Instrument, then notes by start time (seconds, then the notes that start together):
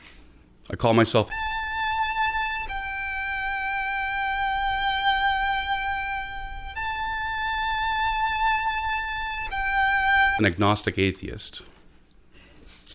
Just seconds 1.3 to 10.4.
violin
1.30 A5
2.68 G5
6.75 A5
9.51 G5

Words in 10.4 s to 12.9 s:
an agnostic atheist. It's